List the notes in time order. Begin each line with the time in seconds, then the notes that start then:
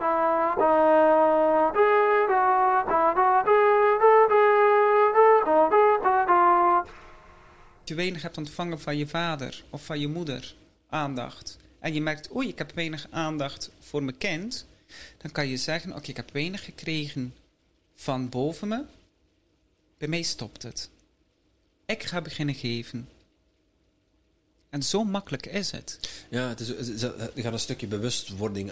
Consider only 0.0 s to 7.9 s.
0.00 E4
0.59 D#4
1.75 G#4
2.28 F#4
2.89 E4
3.16 F#4
3.46 G#4
4.00 A4
4.29 G#4
5.14 A4
5.45 D#4
5.70 G#4
6.04 F#4
6.27 F4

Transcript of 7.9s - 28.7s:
je weinig hebt ontvangen van je vader of van je moeder, aandacht. En je merkt, oei, ik heb weinig aandacht voor mijn kind. Dan kan je zeggen, oké, ik heb weinig gekregen van boven me. Bij mij stopt het. Ik ga beginnen geven. En zo makkelijk is het. Ja, het is, het is- er gaat een stukje bewustwording